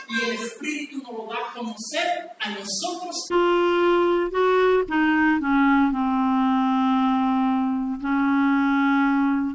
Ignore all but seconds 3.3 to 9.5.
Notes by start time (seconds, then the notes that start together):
3.30 F4
4.31 F#4
4.88 D#4
5.40 C#4
5.91 C4
8.00 C#4